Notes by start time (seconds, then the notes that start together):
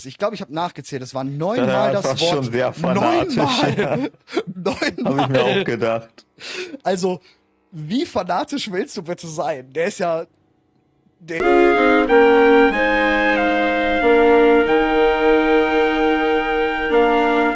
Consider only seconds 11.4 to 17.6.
11.40 C#4 F4 G#4 F5
11.74 C4 D#4
12.07 A#3 C#4 A#4 G5
12.69 G#3 D#4 C5 G#5
13.36 F5
14.01 A#3 D4 A#4
14.65 D#3 D#4 G5
16.89 A#3 D4 F5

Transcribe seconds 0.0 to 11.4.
Ich glaube, ich habe nachgezählt, es waren neunmal das, das war Wort. schon sehr fanatisch, Neunmal. ja. Habe ich mir Neunmal. auch gedacht. Also, wie fanatisch willst du bitte sein? Der ist ja, der